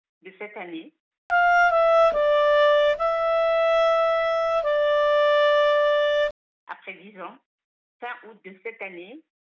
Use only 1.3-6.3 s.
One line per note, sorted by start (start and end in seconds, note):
1.30 1.71 F5
1.71 2.12 E5
2.13 2.96 D5
2.98 4.63 E5
4.63 6.30 D5